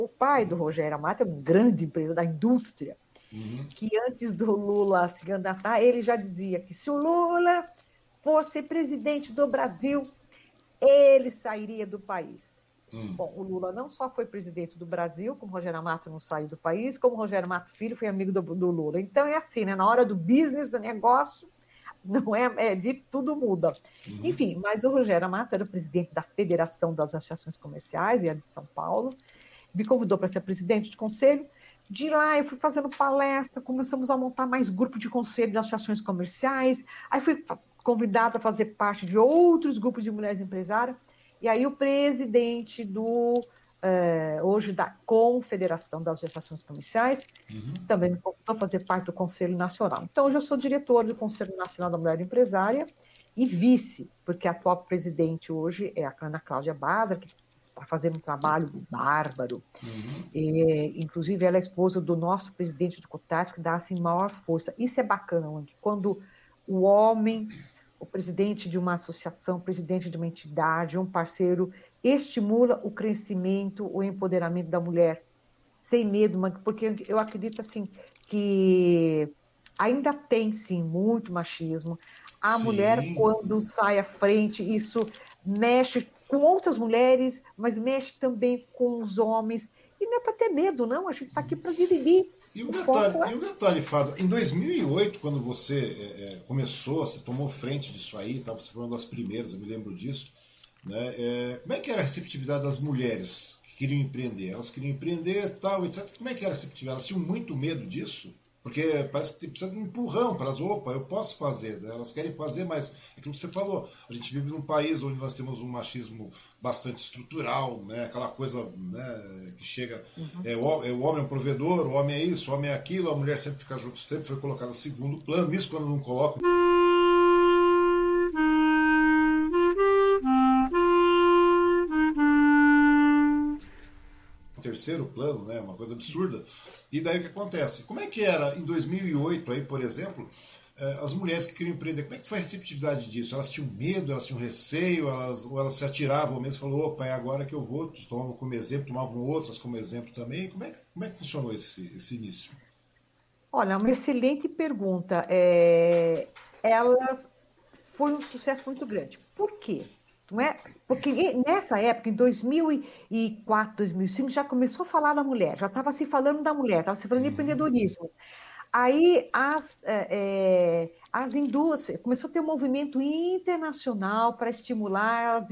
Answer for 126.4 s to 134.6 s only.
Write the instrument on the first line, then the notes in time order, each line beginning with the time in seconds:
clarinet
126.40 F4
128.32 D#4
129.50 F4
129.74 G4
130.20 C4
130.71 F4
131.87 D#4
132.15 D4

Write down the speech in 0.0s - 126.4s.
O pai do Rogério Amato é um grande empresário da indústria, uhum. que antes do Lula se candidatar, ele já dizia que se o Lula fosse presidente do Brasil, ele sairia do país. Hum. Bom, o Lula não só foi presidente do Brasil, como Rogério Amato não saiu do país, como Rogério Amato Filho foi amigo do, do Lula. Então é assim, né? Na hora do business, do negócio, não é, é de tudo muda. Uhum. Enfim, mas o Rogério Amato era o presidente da Federação das Associações Comerciais e a de São Paulo. Me convidou para ser presidente de conselho. De lá eu fui fazendo palestra, começamos a montar mais grupo de conselho de associações comerciais. Aí fui convidada a fazer parte de outros grupos de mulheres empresárias. E aí o presidente do é, hoje da Confederação das Associações Comerciais uhum. também me convidou a fazer parte do Conselho Nacional. Então hoje eu sou diretor do Conselho Nacional da Mulher Empresária e vice, porque a atual presidente hoje é a Ana Cláudia Badra, que está fazendo um trabalho bárbaro. Uhum. E, inclusive, ela é esposa do nosso presidente do COTAS, que dá assim maior força. Isso é bacana, quando o homem o presidente de uma associação, presidente de uma entidade, um parceiro, estimula o crescimento, o empoderamento da mulher, sem medo, porque eu acredito assim que ainda tem sim muito machismo. A sim. mulher, quando sai à frente, isso mexe com outras mulheres, mas mexe também com os homens. E não é para ter medo, não. A gente está aqui para dividir. E o, detalhe, é... e o detalhe, Fábio, em 2008, quando você é, é, começou, você tomou frente disso aí, tá? você foi uma das primeiras, eu me lembro disso. Né? É, como é que era a receptividade das mulheres que queriam empreender? Elas queriam empreender tal, etc. Como é que era a receptividade? Elas tinham muito medo disso? Porque parece que precisa de um empurrão para as, opa, eu posso fazer. Né? Elas querem fazer, mas é aquilo que você falou. A gente vive num país onde nós temos um machismo bastante estrutural, né? aquela coisa né, que chega. Uhum. É, o, é, o, homem é um provedor, o homem é isso, o homem é aquilo, a mulher sempre, fica, sempre foi colocada em segundo plano, isso quando não coloca